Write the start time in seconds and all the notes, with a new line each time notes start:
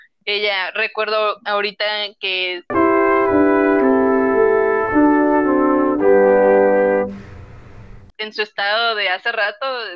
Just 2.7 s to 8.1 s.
2.70 E4 G4 C5
3.26 D4 B4
3.79 C4 A4
4.33 A3
4.90 D4 F#4
5.44 C4
6.00 G3 B3 D4 G4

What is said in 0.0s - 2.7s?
ella, recuerdo ahorita que